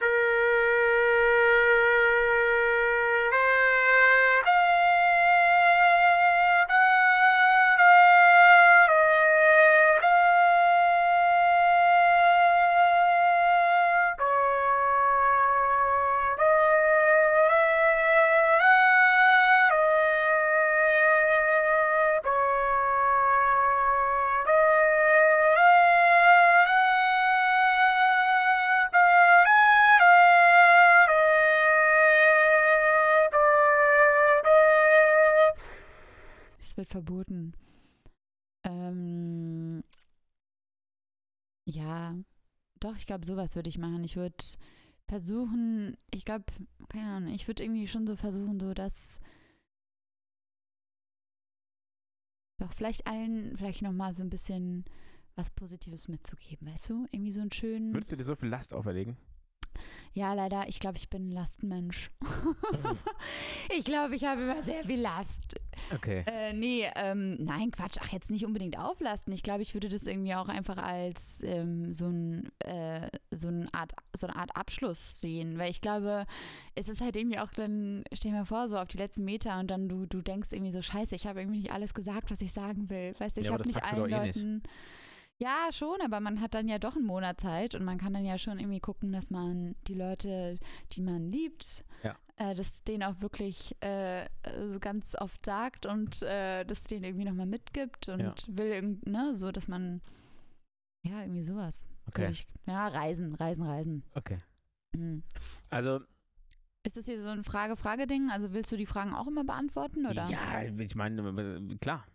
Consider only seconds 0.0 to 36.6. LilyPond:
\new Staff \with { instrumentName = "trumpet" } { \time 4/4 \tempo 4 = 54 ais'2. c''4 | f''2 fis''4 f''4 | dis''4 f''2.~ | f''8. cis''2 dis''4 e''16~ |
e''8. fis''4 dis''2~ dis''16 | cis''2 dis''4 f''4 | fis''2 f''8 gis''8 f''4 | dis''2 d''4 dis''4 | }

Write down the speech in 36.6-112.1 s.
Das wird verboten. Ähm, ja, doch, ich glaube, sowas würde ich machen. Ich würde versuchen, ich glaube, keine Ahnung, ich würde irgendwie schon so versuchen, so das Doch vielleicht allen vielleicht nochmal so ein bisschen was Positives mitzugeben, weißt du? Irgendwie so einen schönen. Würdest du dir so viel Last auferlegen? Ja, leider, ich glaube, ich bin ein Lastmensch. ich glaube, ich habe immer sehr viel Last. Okay. Äh, nee, ähm, nein, Quatsch. Ach, jetzt nicht unbedingt auflasten. Ich glaube, ich würde das irgendwie auch einfach als ähm, so, ein, äh, so, eine Art, so eine Art Abschluss sehen. Weil ich glaube, es ist halt irgendwie auch dann, stell mal vor, so auf die letzten Meter und dann du, du denkst irgendwie so, scheiße, ich habe irgendwie nicht alles gesagt, was ich sagen will. Weißt du, ich Ja, habe nicht du allen eh nicht. Ja, schon, aber man hat dann ja doch einen Monat Zeit und man kann dann ja schon irgendwie gucken, dass man die Leute, die man liebt, Ja. äh, das denen auch wirklich äh, äh, ganz oft sagt und äh, das denen irgendwie nochmal mitgibt und Ja. will irgend, ne, so, dass man, ja, irgendwie sowas. Okay. Ich, ja, reisen, reisen, reisen. Okay. Mhm. Also, Ist das hier so ein Frage-Frage-Ding? Also willst du die Fragen auch immer beantworten, oder? ja, ich meine, klar.